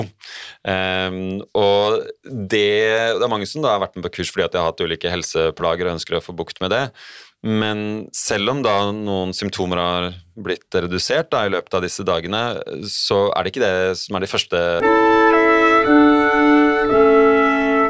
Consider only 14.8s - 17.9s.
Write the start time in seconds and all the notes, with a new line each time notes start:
14.80 C#4 E4 A4 A5
15.32 E5
15.83 D4 F#5
16.88 A3 C#4 E5